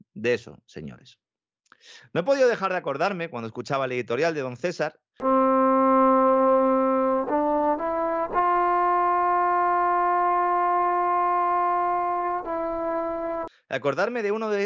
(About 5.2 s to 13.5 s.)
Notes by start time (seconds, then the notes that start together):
5.20 C4
7.28 D4
7.77 E4
8.33 F4
12.44 E4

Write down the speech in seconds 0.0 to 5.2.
de eso, señores. No he podido dejar de acordarme, cuando escuchaba el editorial de don César,